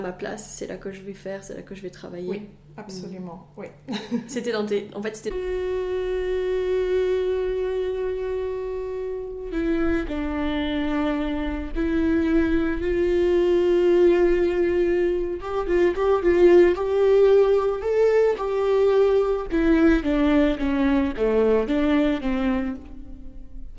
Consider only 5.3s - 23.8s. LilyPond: \new Staff \with { instrumentName = "viola" } { \time 4/4 \tempo 4 = 110 fis'1~ | fis'2.~ fis'8. e'16~ | e'8. d'2. e'16~ | e'4.~ e'16 f'2~ f'16~ |
f'2~ f'8 g'8 f'8 g'8 | f'4 g'2 a'4 | g'2 e'4 d'4 | cis'4 a4 d'4 c'4 | }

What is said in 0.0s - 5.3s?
ma place, c'est là que je vais faire, c'est là que je vais travailler. Oui, Absolument, oui. c'était dans tes, en fait, c'était